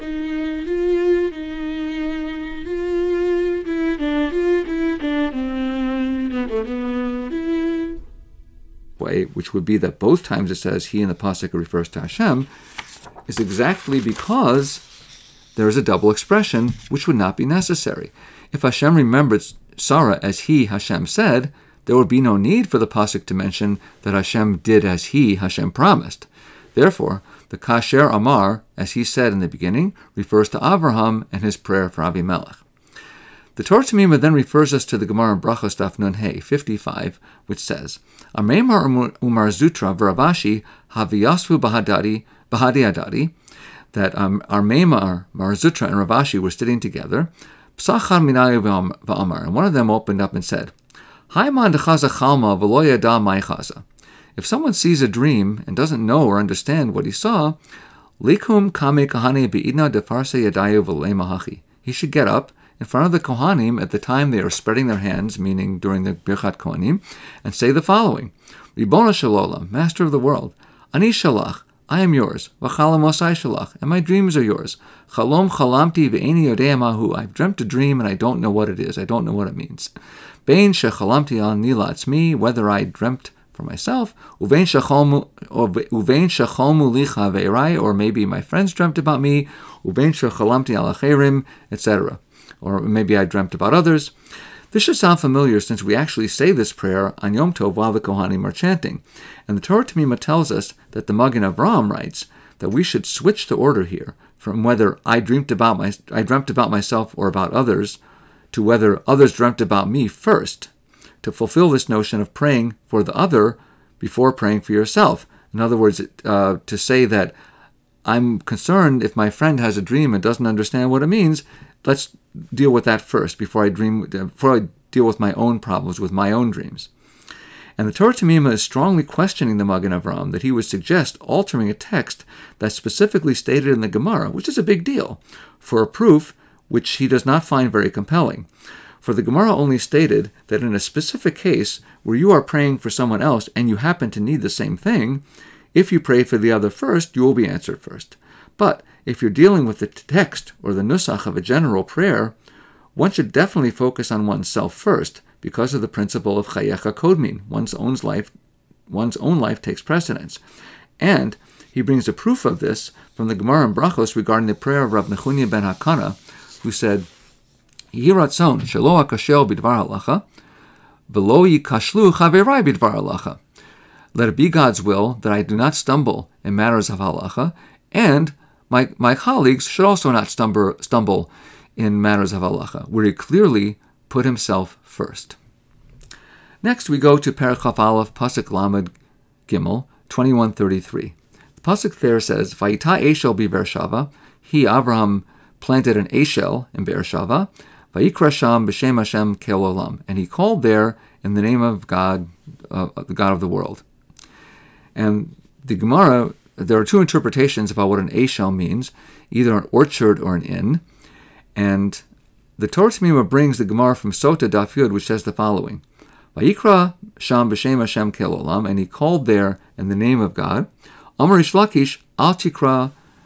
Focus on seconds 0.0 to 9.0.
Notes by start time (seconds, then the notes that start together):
0.00 D#4
0.65 F4
1.31 D#4
2.65 F4
3.65 E4
3.98 D4
4.31 F4
4.66 E4
5.00 D4
5.32 C4
6.31 B3
6.49 A3
6.65 B3
7.31 E4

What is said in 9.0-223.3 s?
way, which would be that both times it says he in the pasuk refers to Hashem, is exactly because there is a double expression which would not be necessary. If Hashem remembered Sarah as he, Hashem, said, there would be no need for the pasuk to mention that Hashem did as he, Hashem, promised. Therefore, the Kasher Amar, as he said in the beginning, refers to Abraham and his prayer for Abimelech. The Torah Tamima then refers us to the Gemara in Brachos Daf Nun Hey 55, which says, Amemar Umar Zutra Varavashi Haviyasvu Bahadadi Bahadi Adadi, that um, Ameimar, Marzutra, and Rav Ashi were sitting together. Psachar Minayu Va'amar, and one of them opened up and said, Haiman dechaza chalma da chaza. If someone sees a dream and doesn't know or understand what he saw, likum kame kahane be'idna defarse yadayu mahachi. He should get up in front of the Kohanim at the time they are spreading their hands, meaning during the Birchat Kohanim, and say the following: Ribona Shalolam, Master of the world, Ani Shalach, I am yours. V'chalam shalach, and my dreams are yours. Chalom chalamti ve'eni yodei mahu. I've dreamt a dream and I don't know what it is. I don't know what it means. Bein shechalamti al nila. Me, whether I dreamt for myself. Uvein shechomu licha ve'erai, or maybe my friends dreamt about me. Uvein shechalamti al etc. Or maybe I dreamt about others. This should sound familiar since we actually say this prayer on Yom Tov while the Kohanim are chanting. And the Torah Tamima tells us that the Magen Avram writes that we should switch the order here from whether I dreamt about my I dreamt about myself or about others to whether others dreamt about me first to fulfill this notion of praying for the other before praying for yourself. In other words, uh, to say that I'm concerned if my friend has a dream and doesn't understand what it means, let's deal with that first before I dream before I deal with my own problems with my own dreams. And the Torah Tamima is strongly questioning the Magen Avram that he would suggest altering a text that's specifically stated in the Gemara, which is a big deal, for a proof which he does not find very compelling. For the Gemara only stated that in a specific case where you are praying for someone else and you happen to need the same thing, if you pray for the other first, you will be answered first. But if you're dealing with the text or the nusach of a general prayer, one should definitely focus on oneself first because of the principle of chayecha kodmin, one's own life, one's own life takes precedence. And he brings a proof of this from the Gemara in Brachos regarding the prayer of Rav Nechunya ben Hakana, who said, Yiratzon shelo akashel bidvar halacha, velo yikashlu chaverai bidvar halacha. Let it be God's will that I do not stumble in matters of halacha, and my, my colleagues should also not stumble, stumble in matters of halacha, where he clearly put himself first. Next, we go to Perachaf Aleph, Pasuk Lamed Gimel, 2133. The Pasuk there says, Vayita Eshel Beershava, he, Abraham, planted an Eshel in Beershava, Vayikra Sham b'Shem Hashem Kelolam, and he called there in the name of God, uh, the God of the world. And the Gemara, there are two interpretations about what an Eshel means, either an orchard or an inn. And the Torah Tamima brings the Gemara from Sota Daf Yud, which says the following: Vayikra Sham b'Shem Hashem Kelolam, and he called there in the name of God. Amar Lakish Al Tikra